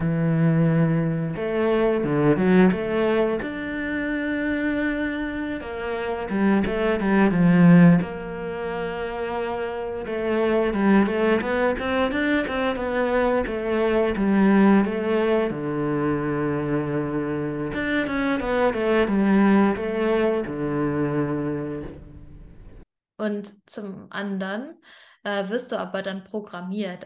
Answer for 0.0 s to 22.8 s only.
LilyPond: \new Staff \with { instrumentName = "cello" } { \time 4/4 \tempo 4 = 88 e2 a4 d8 fis8 | a4 d'2.~ | d'16 ais4 g8 a8 g8 f4 ais16~ | ais2~ ais8. a4 g16~ |
g16 a8 b8 c'8 d'8 c'8 b4 a16~ | a8. g4 a4 d4~ d16~ | d2 d'8 cis'8 b8 a8 | g4 a4 d2 | }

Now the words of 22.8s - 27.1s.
und zum anderen äh, wirst du aber dann programmiert.